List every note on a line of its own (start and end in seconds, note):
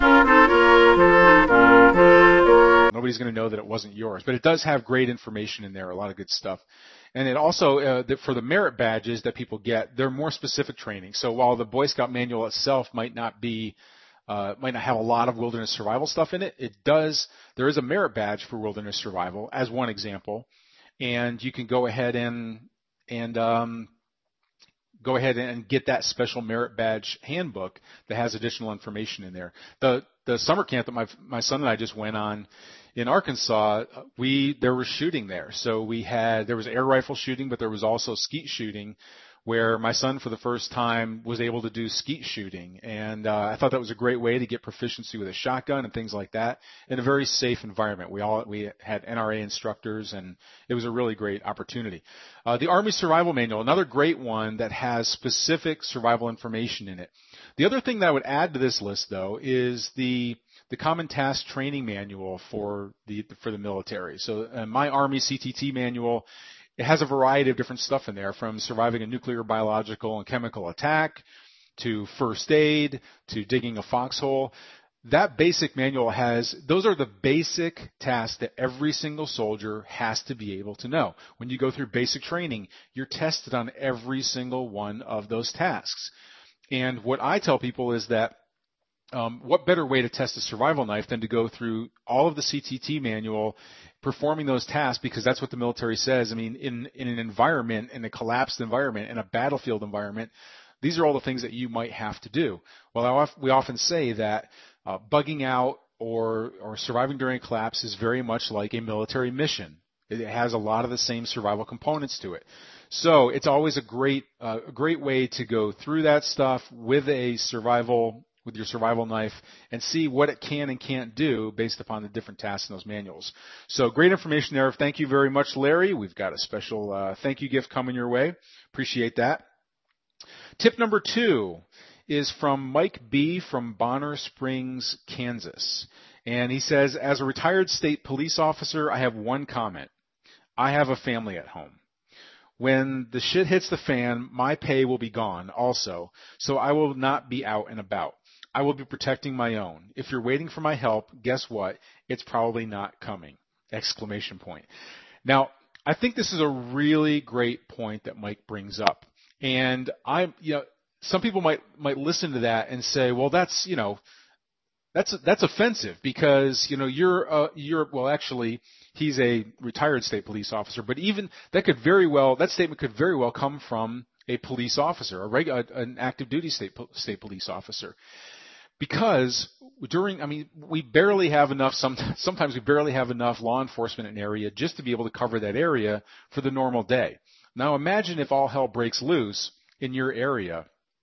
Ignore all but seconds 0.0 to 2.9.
0.00 0.24 C#4
0.00 0.23 C#4
0.00 0.24 F4
0.00 0.24 A#4
0.23 0.47 C4
0.23 0.46 D#4
0.23 0.48 A4
0.23 0.47 C5
0.46 0.95 A#3
0.46 1.19 F4
0.46 0.97 A#4
0.46 0.96 C#5
0.95 1.44 F3
0.95 1.47 A4
0.95 1.47 C5
1.23 1.47 D#4
1.47 1.93 A#2
1.47 1.94 C#4
1.47 1.93 F4
1.47 1.95 A#4
1.93 2.41 F3
1.93 2.90 F4
1.93 2.41 A4
1.93 2.45 C5
2.45 2.90 A#3
2.45 2.90 A#4
2.45 2.90 C#5